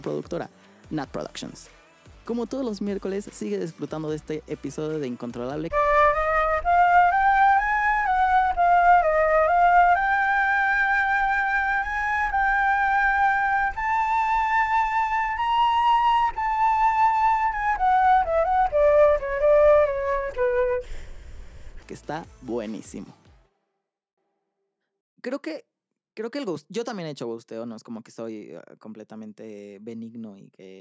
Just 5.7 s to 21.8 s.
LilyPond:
\new Staff \with { instrumentName = "flute" } { \time 4/4 \tempo 4 = 127 d''4 dis''4 f''4 g''4 | gis''4 fis''4 f''4 dis''4 | f''4 g''2.~ | g''4 gis''4 g''2~ |
g''4 a''2.~ | a''8 ais''2 a''4.~ | a''4 gis''8 fis''4 e''8 fis''8 d''8~ | d''8 cis''8 d''4 cis''4 b'4 | }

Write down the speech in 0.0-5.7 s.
productora, Nat Productions. Como todos los miércoles, sigue disfrutando de este episodio de Incontrolable